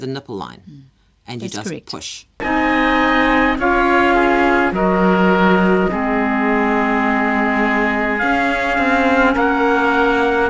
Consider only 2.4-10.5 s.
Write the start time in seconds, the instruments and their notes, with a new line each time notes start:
2.40 cello C4, clarinet D#4, oboe D#5, trumpet G#5
3.58 cello C#4, clarinet F4, oboe C#5, trumpet F5
4.15 oboe G#4
4.71 cello F#3, clarinet F#4, oboe A#4, trumpet D#5
5.89 cello G#3, clarinet C4, oboe G#4
8.18 clarinet C#4, cello C#4, trumpet F5
8.77 cello C4
9.34 cello A#3, oboe A#4, trumpet F#5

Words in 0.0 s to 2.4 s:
the nipple line, and you Hmm. Just correct. push.